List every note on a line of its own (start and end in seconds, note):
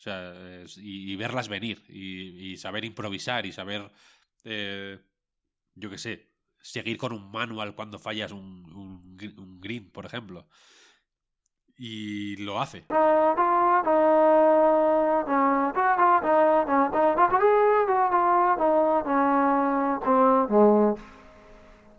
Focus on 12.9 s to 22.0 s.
12.90 13.36 D#4
13.36 13.84 F4
13.84 15.26 D#4
15.26 15.74 C#4
15.75 15.98 F#4
15.98 16.22 F4
16.22 16.66 D#4
16.66 16.90 C#4
16.93 17.17 D#4
17.17 17.29 F4
17.30 17.39 F#4
17.39 17.87 G#4
17.87 18.11 F#4
18.11 18.57 F4
18.57 19.05 D#4
19.05 20.00 C#4
20.05 20.48 C4
20.48 20.96 G#3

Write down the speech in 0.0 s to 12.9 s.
sea, y, verlas venir y, saber improvisar y saber, eh, yo qué sé, seguir con un manual cuando fallas un, un, green, por ejemplo. Y lo hace,